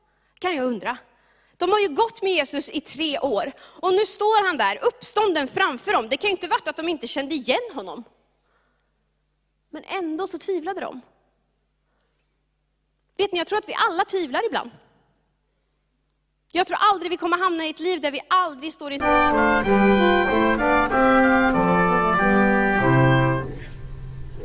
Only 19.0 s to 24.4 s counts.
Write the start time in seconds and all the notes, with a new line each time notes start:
19.00 B3 D4 D5 G5
19.31 A3 C5 F5
19.63 G3 G4 B4 G5
19.95 F4
20.26 A3 E4 C5
20.57 B3 D4 D5 F5
20.89 C4 G4 E5
21.22 F5
21.53 F3 A4 D5
21.86 B3
22.00 A3
22.16 G3 B3 G4
22.78 C3 E4 C5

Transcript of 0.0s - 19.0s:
Kan jag undra. De har ju gått med Jesus i tre år och nu står han där uppstånden framför dem. Det kan ju inte varit att de inte kände igen honom. Men ändå så tvivlade de. Vet ni, jag tror att vi alla tvivlar ibland. Jag tror aldrig vi kommer hamna i ett liv där vi aldrig står i en